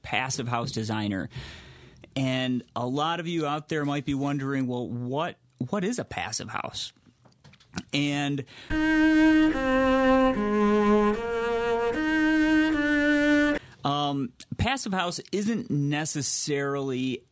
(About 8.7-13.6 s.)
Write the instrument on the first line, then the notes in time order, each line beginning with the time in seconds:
cello
8.70 D#4
9.53 C4
10.35 G#3
11.14 A#3
11.94 D#4
12.73 D4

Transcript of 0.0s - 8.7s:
passive house designer. And a lot of you out there might be wondering, well, what what is a passive house? And